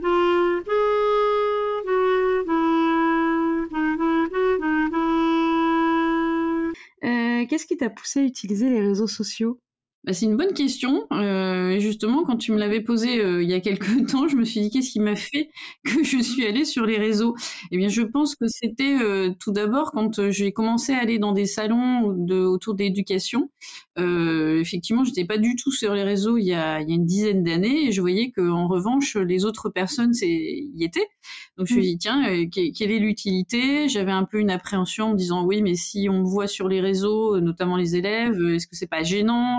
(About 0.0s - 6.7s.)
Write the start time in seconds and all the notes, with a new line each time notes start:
0.00 F4
0.66 G#4
1.83 F#4
2.44 E4
3.70 D#4
3.96 E4
4.30 F#4
4.58 D#4
4.90 E4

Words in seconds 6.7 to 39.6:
Euh, qu'est-ce qui t'a poussé à utiliser les réseaux sociaux? Bah, c'est une bonne question. Euh, justement, quand tu me l'avais posé euh, il y a quelques temps, je me suis dit qu'est-ce qui m'a fait que je suis allée sur les réseaux? Eh bien, je pense que c'était euh, tout d'abord quand euh, j'ai commencé à aller dans des salons de, autour d'éducation. Euh, effectivement, j'étais pas du tout sur les réseaux il y a, il y a une dizaine d'années et je voyais que en revanche, les autres personnes y étaient. Donc, je me suis mm. dit tiens, quelle est l'utilité? J'avais un peu une appréhension en me disant oui, mais si on me voit sur les réseaux, notamment les élèves, est-ce que c'est pas gênant?